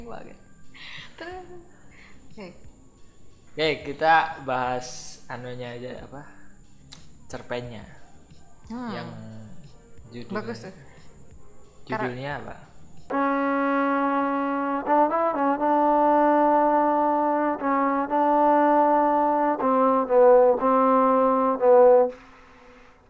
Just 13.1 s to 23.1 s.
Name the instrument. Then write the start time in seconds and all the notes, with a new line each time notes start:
trombone
13.10 C#4
14.86 D4
15.10 E4
15.34 C#4
15.59 D4
17.60 C#4
18.09 D4
19.60 C4
20.07 B3
20.60 C4
21.59 B3